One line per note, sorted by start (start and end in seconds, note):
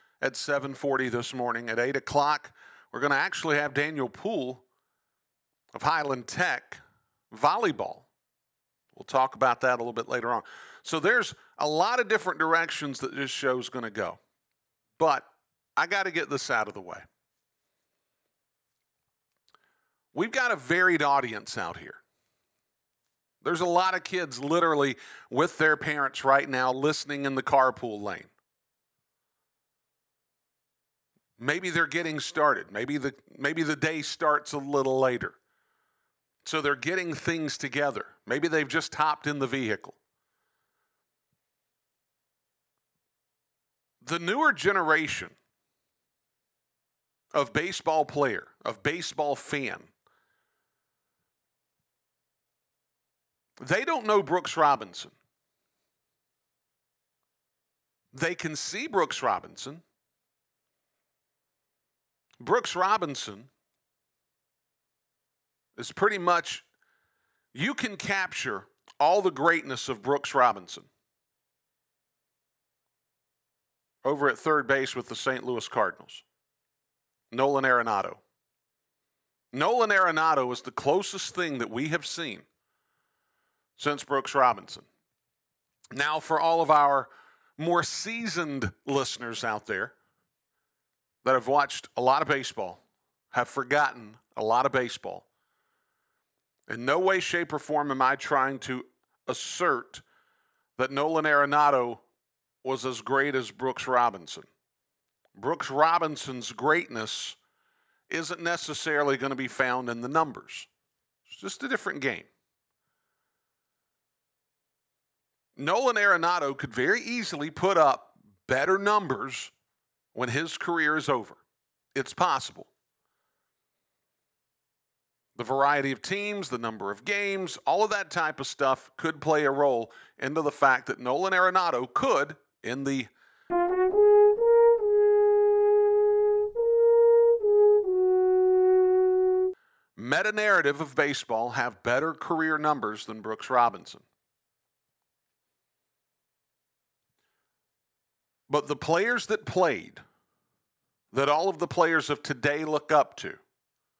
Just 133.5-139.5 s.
133.50 133.69 F4
133.69 133.91 F#4
133.93 134.36 G#4
134.37 134.79 A#4
134.79 136.51 G#4
136.55 137.40 A#4
137.40 137.83 G#4
137.83 139.54 F#4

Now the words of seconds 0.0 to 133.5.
at 7:40 this morning. At 8 o'clock, we're going to actually have Daniel Poole of Highland Tech volleyball. We'll talk about that a little bit later on. So there's a lot of different directions that this show's going to go. But I got to get this out of the way. We've got a varied audience out here. There's a lot of kids literally with their parents right now listening in the carpool lane. Maybe they're getting started. Maybe the maybe the day starts a little later. So they're getting things together. Maybe they've just hopped in the vehicle. The newer generation of baseball player, of baseball fan, they don't know Brooks Robinson. They can see Brooks Robinson. Brooks Robinson is pretty much, you can capture all the greatness of Brooks Robinson over at third base with the St. Louis Cardinals. Nolan Arenado. Nolan Arenado is the closest thing that we have seen since Brooks Robinson. Now, for all of our more seasoned listeners out there that have watched a lot of baseball, have forgotten a lot of baseball, in no way, shape, or form am I trying to assert that Nolan Arenado was as great as Brooks Robinson. Brooks Robinson's greatness isn't necessarily going to be found in the numbers. It's just a different game. Nolan Arenado could very easily put up better numbers when his career is over. It's possible. The variety of teams, the number of games, all of that type of stuff could play a role into the fact that Nolan Arenado could, in the